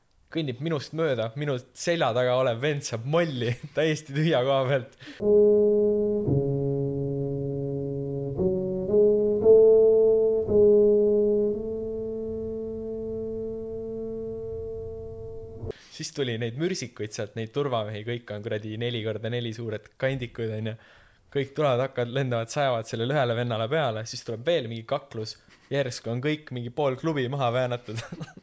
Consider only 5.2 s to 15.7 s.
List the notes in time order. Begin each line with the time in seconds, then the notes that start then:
5.20 G#3
6.26 C#3
8.38 F#3
8.87 G#3
9.41 A3
10.48 G#3
11.53 A3